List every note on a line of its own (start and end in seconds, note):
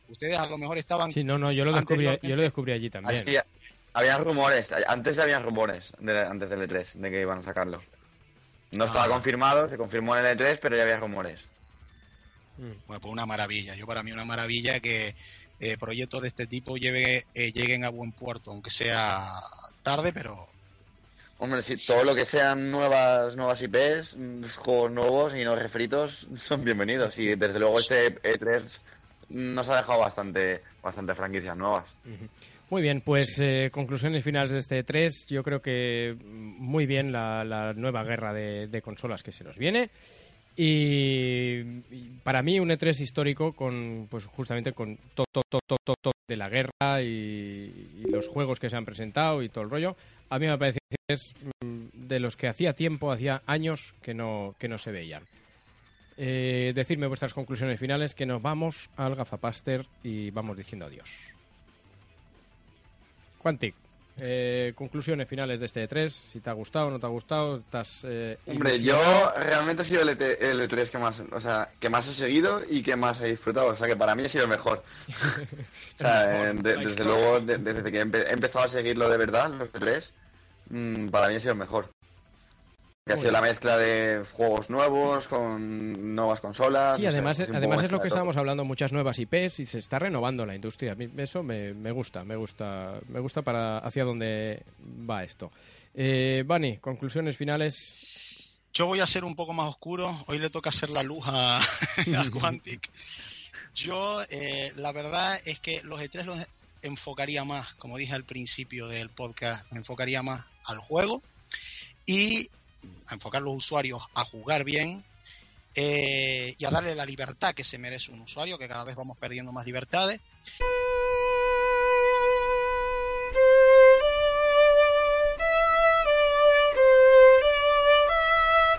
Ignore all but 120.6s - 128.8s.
120.60 123.31 B4
123.34 124.00 C5
124.00 125.36 D5
125.39 126.05 E5
126.05 126.73 D5
126.75 127.41 C5
127.41 128.08 D5
128.08 128.77 E5